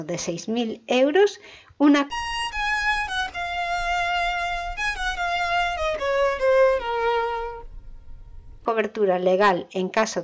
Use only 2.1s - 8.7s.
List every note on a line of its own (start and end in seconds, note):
2.10 2.51 A#5
2.51 3.08 G#5
3.08 3.28 F#5
3.33 4.76 F5
4.76 4.96 G#5
4.96 5.16 F#5
5.16 5.76 F5
5.76 5.97 D#5
5.99 6.39 C#5
6.39 6.79 C5
6.79 7.61 A#4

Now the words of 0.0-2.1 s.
de 6.000 euros, una